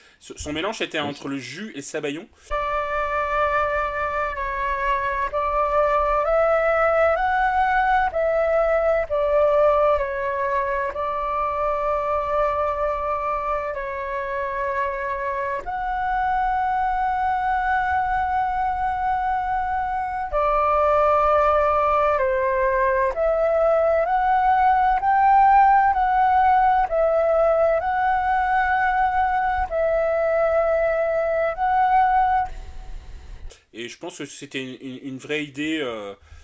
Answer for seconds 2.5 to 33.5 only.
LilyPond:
\new Staff \with { instrumentName = "flute" } { \time 4/4 \tempo 4 = 64 d''2 cis''4 d''4 | e''4 fis''4 e''4 d''4 | cis''4 d''2. | cis''2 fis''2~ |
fis''2. d''4~ | d''4 c''4 e''4 fis''4 | g''4 fis''4 e''4 fis''4~ | fis''4 e''2 fis''4 | }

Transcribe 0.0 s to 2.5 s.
Son mélange était entre le jus et le sabayon.